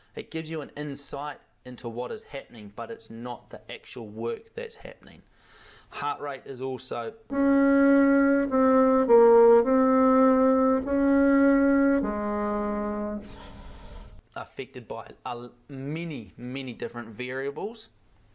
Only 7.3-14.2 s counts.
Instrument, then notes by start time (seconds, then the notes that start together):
bassoon
7.30 C#4
8.49 C4
9.06 A#3
9.63 C4
10.85 C#4
12.02 G#3